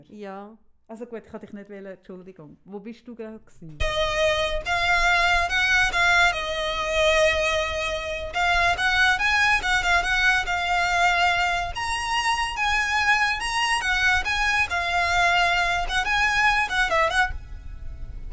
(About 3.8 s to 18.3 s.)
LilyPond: \new Staff \with { instrumentName = "violin" } { \time 4/4 \tempo 4 = 142 dis''2 f''2 | fis''4 f''4 dis''2~ | dis''2~ dis''8. f''4 fis''16~ | fis''8. gis''4 fis''8 f''8 fis''4 f''16~ |
f''2~ f''8. ais''4~ ais''16~ | ais''8. gis''2 ais''4 fis''16~ | fis''8. gis''4 f''2~ f''16~ | f''8 fis''8 gis''4. fis''8 e''8 fis''8 | }